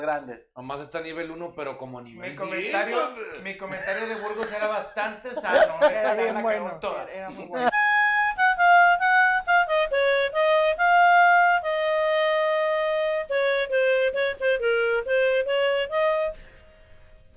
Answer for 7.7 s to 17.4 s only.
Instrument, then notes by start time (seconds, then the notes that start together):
clarinet
7.70 G#5
8.36 F#5
8.57 F5
8.99 F#5
9.46 F5
9.66 D#5
9.90 C#5
10.32 D#5
10.77 F5
11.62 D#5
13.29 C#5
13.69 C5
14.13 C#5
14.39 C5
14.59 A#4
15.05 C5
15.45 C#5
15.90 D#5